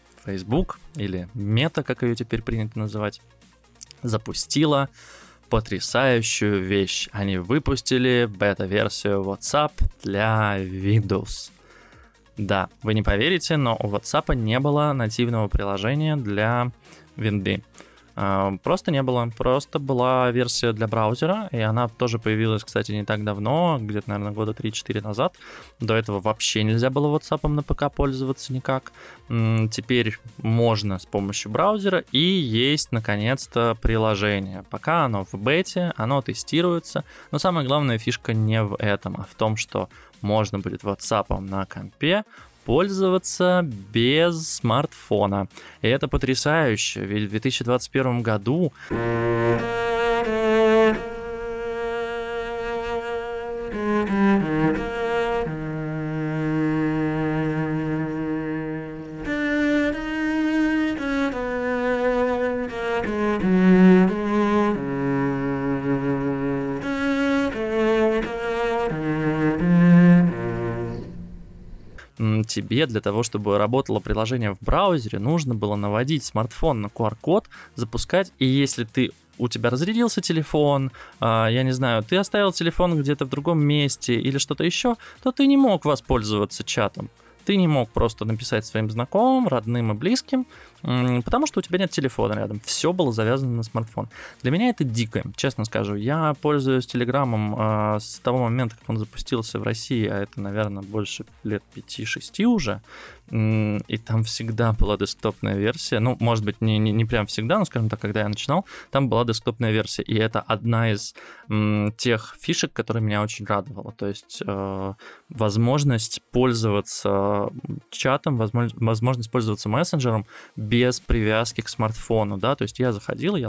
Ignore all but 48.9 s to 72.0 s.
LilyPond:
\new Staff \with { instrumentName = "cello" } { \time 4/4 \tempo 4 = 87 ais,4 ais4 a4 ais4~ | ais2. gis8 g8 | dis8 ais4 dis2~ dis8~ | dis2. d'4 |
dis'4. cis'8 b2 | ais8 gis8 fis4 gis4 cis4~ | cis2 cis'4 a4 | ais4 dis4 f4 ais,4 | }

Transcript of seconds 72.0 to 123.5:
тебе для того, чтобы работало приложение в браузере, нужно было наводить смартфон на QR-код, запускать, и если ты у тебя разрядился телефон, а, я не знаю, ты оставил телефон где-то в другом месте или что-то еще, то ты не мог воспользоваться чатом. Ты не мог просто написать своим знакомым, родным и близким, потому что у тебя нет телефона рядом. Все было завязано на смартфон. Для меня это дико, честно скажу. Я пользуюсь Телеграмом э, с того момента, как он запустился в России, а это, наверное, больше лет 5-6 уже. И там всегда была десктопная версия. Ну, может быть, не, не, не прям всегда, но, скажем так, когда я начинал, там была десктопная версия. И это одна из м, тех фишек, которая меня очень радовала. То есть э, возможность пользоваться чатом, возможность, возможность пользоваться мессенджером без привязки к смартфону, да, то есть я заходил, я